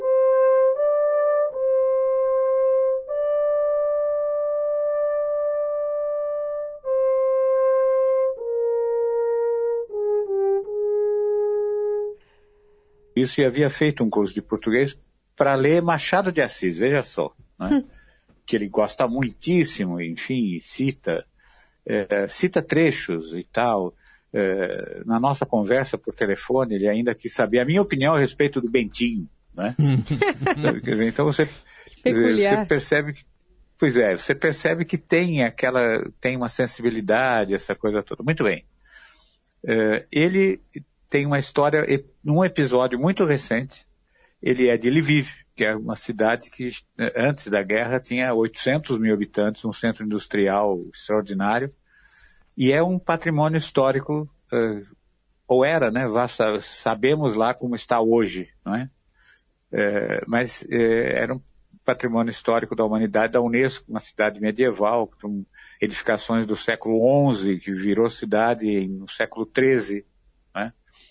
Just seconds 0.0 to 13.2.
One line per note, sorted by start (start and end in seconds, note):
0.00 0.75 C5
0.75 1.51 D5
1.52 3.04 C5
3.07 6.84 D5
6.84 8.35 C5
8.37 9.89 A#4
9.89 10.25 G#4
10.25 10.63 G4
10.64 12.16 G#4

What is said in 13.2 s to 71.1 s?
isso e havia feito um curso de português para ler Machado de Assis, veja só, né? hum. que ele gosta muitíssimo, enfim, cita, é, cita trechos e tal. É, na nossa conversa por telefone, ele ainda quis saber a minha opinião a respeito do Bentinho, né? então você, você percebe que Pois é, você percebe que tem aquela, tem uma sensibilidade, essa coisa toda. Muito bem. É, ele tem uma história, num episódio muito recente, ele é de Lviv, que é uma cidade que antes da guerra tinha 800 mil habitantes, um centro industrial extraordinário, e é um patrimônio histórico, uh, ou era, né, sabemos lá como está hoje, não é? é mas era um patrimônio histórico da humanidade da Unesco, uma cidade medieval, com edificações do século XI, que virou cidade no século XIII?